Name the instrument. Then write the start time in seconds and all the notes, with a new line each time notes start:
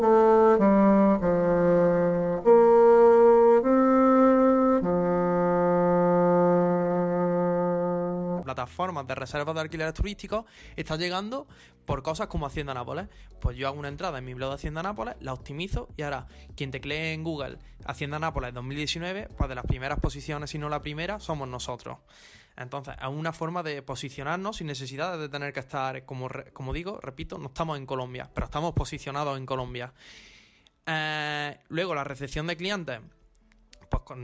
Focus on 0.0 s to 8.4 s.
bassoon
0.00 A3
0.58 G3
1.21 F3
2.44 A#3
3.62 C4
4.81 F3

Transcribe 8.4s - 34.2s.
plataformas de reservas de alquileres turísticos está llegando por cosas como Hacienda Nápoles. Pues yo hago una entrada en mi blog de Hacienda Nápoles, la optimizo y ahora quien teclee en Google Hacienda Nápoles 2019, pues de las primeras posiciones, si no la primera, somos nosotros. Entonces, es una forma de posicionarnos sin necesidad de tener que estar, como, como digo, repito, no estamos en Colombia, pero estamos posicionados en Colombia. Eh, luego, la recepción de clientes. Pues